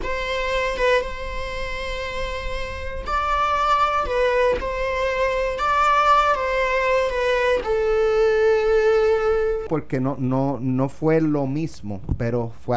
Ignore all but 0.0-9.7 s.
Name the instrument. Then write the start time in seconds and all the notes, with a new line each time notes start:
viola
0.03 C5
0.77 B4
1.01 C5
3.06 D5
4.05 B4
4.60 C5
5.59 D5
6.34 C5
7.10 B4
7.63 A4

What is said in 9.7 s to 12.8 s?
porque no, no, no fue lo mismo, pero fue